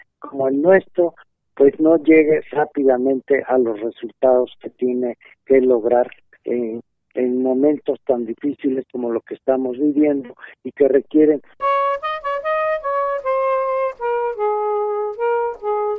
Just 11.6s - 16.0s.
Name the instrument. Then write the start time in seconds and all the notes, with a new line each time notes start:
saxophone
11.60 C#5
12.01 D#5
12.21 C#5
12.42 D#5
12.80 C#5
13.23 C5
13.98 A#4
14.35 G#4
15.15 A#4
15.60 G#4